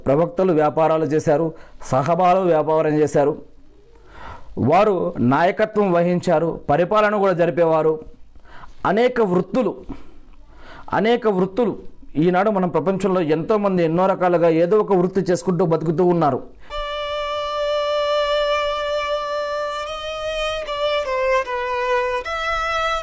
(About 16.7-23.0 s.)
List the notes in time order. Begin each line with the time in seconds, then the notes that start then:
16.70 D5
19.85 D#5
20.67 D5
21.05 C5
21.45 B4
22.24 E5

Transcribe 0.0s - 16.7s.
ప్రవక్తలు వ్యాపారాలు చేశారు సహబాలు వ్యాపారం చేశారు. వారు నాయకత్వం వహించారు పరిపాలన కూడా జరిపేవారు. అనేక వృత్తులు అనేక వృత్తులు ఈనాడు మన ప్రపంచంలో ఎంతోమంది ఎన్నో రకాలుగా ఏదో ఒక వృత్తి చేసుకుంటూ బతుకుతూ ఉన్నారు.